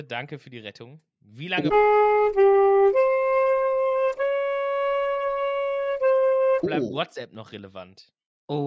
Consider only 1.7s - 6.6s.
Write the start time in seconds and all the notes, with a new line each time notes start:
1.70 G#4
2.32 G4
2.92 C5
4.16 C#5
5.99 C5